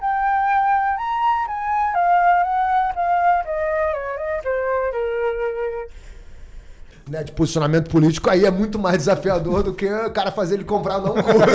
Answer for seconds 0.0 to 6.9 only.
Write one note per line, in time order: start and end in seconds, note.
0.00 0.97 G5
0.97 1.46 A#5
1.47 1.94 G#5
1.94 2.43 F5
2.43 2.92 F#5
2.95 3.44 F5
3.44 3.93 D#5
3.93 4.17 C#5
4.17 4.41 D#5
4.44 4.92 C5
4.92 5.90 A#4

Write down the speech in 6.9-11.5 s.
né, de posicionamento político aí é muito mais desafiador do que o cara fazer ele comprar não curso.